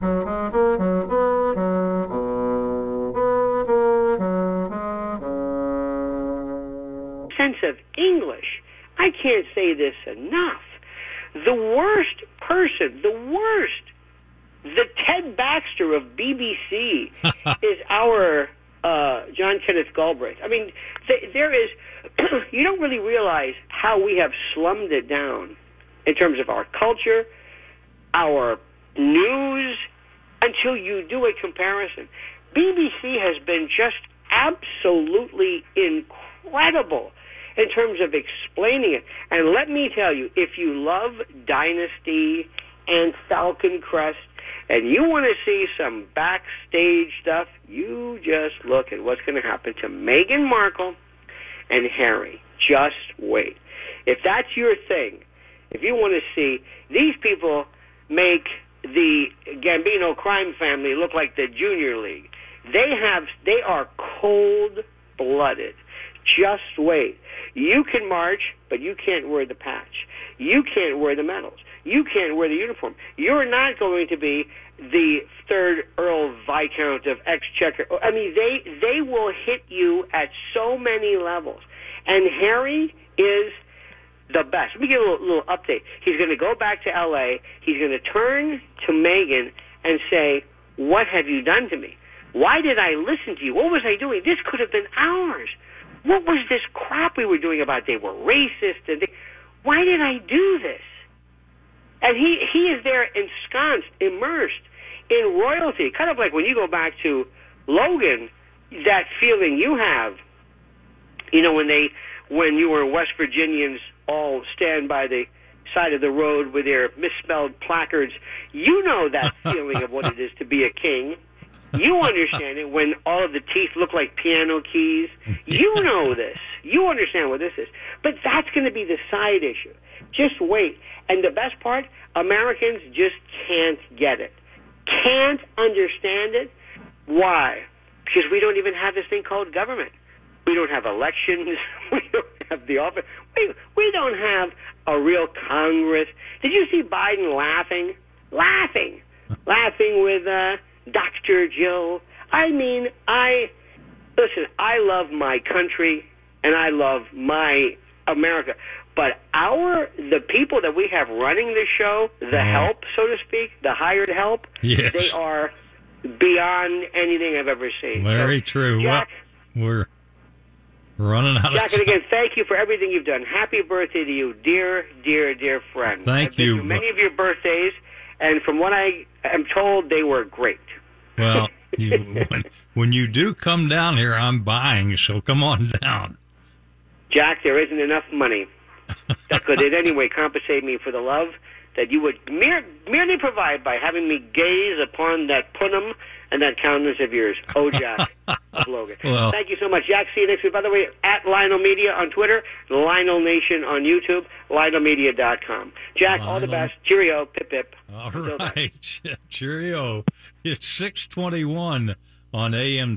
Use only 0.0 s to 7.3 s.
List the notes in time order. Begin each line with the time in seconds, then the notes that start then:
0.01 F#3
0.24 G#3
0.51 A#3
0.78 F#3
1.08 B3
1.55 F#3
2.08 B2
3.13 B3
3.66 A#3
4.18 F#3
4.69 G#3
5.19 C#3